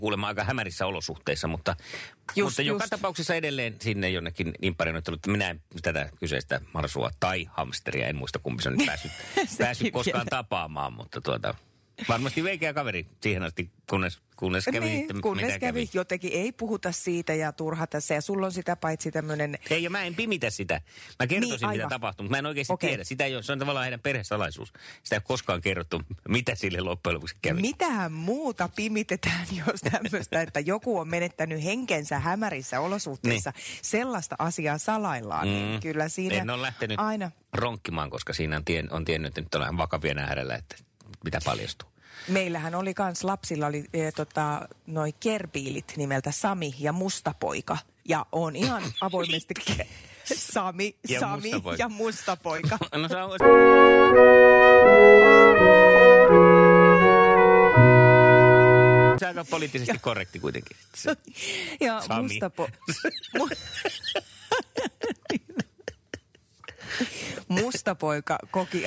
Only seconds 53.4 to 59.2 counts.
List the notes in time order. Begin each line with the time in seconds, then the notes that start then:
53.40 A#3 C#4 F#4 C#5
54.09 B3 D#5
54.83 G#3 G#4 E5
55.21 C#4 A#4
55.54 F#3 D#4 B4 D#5
55.97 B3
56.27 F3 G#4 C#5
56.99 F#3 F#4 A#4
57.36 B4
57.71 B2 D#4 F#4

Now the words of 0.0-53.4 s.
kuulemma aika hämärissä olosuhteissa, mutta, Just, mutta joka just. tapauksessa edelleen sinne jonnekin imparinnottelut. Minä en tätä kyseistä marsua tai hamsteria, en muista kumpi se on nyt päässyt, päässyt koskaan vielä. tapaamaan, mutta tuota, varmasti veikeä kaveri siihen asti, kunnes, kunnes kävi niin, sitten kunnes mitä kävi. Jotenkin ei puhuta siitä ja turha tässä. Ja sulla on sitä paitsi tämmöinen... Ei, ja mä en pimitä sitä. Mä kertoisin, Niin, niin, mitä aivan. tapahtuu, mutta mä en oikeasti Okei. tiedä. Sitä ei ole, se on tavallaan heidän perhesalaisuus. Sitä ei ole koskaan kerrottu, mitä sille loppujen lopuksi kävi. Mitähän muuta pimitetään, jos tämmöistä, että joku on menettänyt henkensä hämärissä olosuhteissa. Sellaista asiaa salaillaan. Niin kyllä siinä Mm. en ole lähtenyt aina... ronkkimaan, koska siinä on, tien, on tiennyt, että nyt ollaan vakavien äärellä, että mitä paljastuu. Meillähän oli kans lapsilla oli e, tota, noi kerbiilit nimeltä Sami ja Mustapoika. Ja on ihan avoimesti Sami, Ja Sami Mustapoika. ja Mustapoika. No se on,